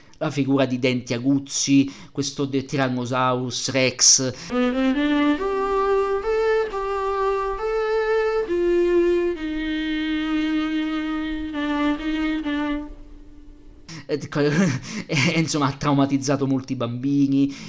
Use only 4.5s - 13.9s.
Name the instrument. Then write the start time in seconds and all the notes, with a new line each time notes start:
viola
4.50 B3
4.72 C4
4.94 D4
5.38 G4
6.23 A4
6.71 G4
7.58 A4
8.48 F4
9.35 D#4
11.53 D4
11.98 D#4
12.43 D4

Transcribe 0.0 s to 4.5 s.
la figura di denti aguzzi, questo Tyrannosaurus Rex,